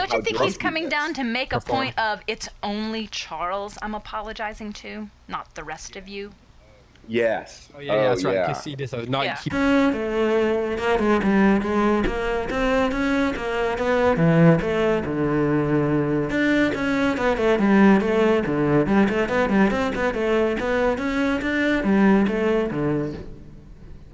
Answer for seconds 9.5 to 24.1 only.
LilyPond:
\new Staff \with { instrumentName = "cello" } { \time 4/4 \tempo 4 = 141 cis'4 a2 ais8 gis8 | g4 gis4 ais4 c'4 | cis'4 ais4 b4 e4 | a4 d2. |
d'4 cis'4 b8 a8 g4 | a4 d4 g8 a8 b8 g8 | c'8 b8 a4 b4 cis'4 | d'4 g4 a4 d4 | }